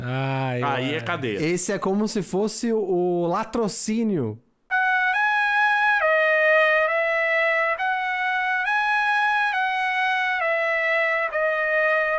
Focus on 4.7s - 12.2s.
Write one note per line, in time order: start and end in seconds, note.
4.70 5.13 F#5
5.13 6.00 G#5
6.00 6.87 D#5
6.87 7.76 E5
7.78 8.65 F#5
8.65 9.52 G#5
9.52 10.40 F#5
10.40 11.29 E5
11.31 12.18 D#5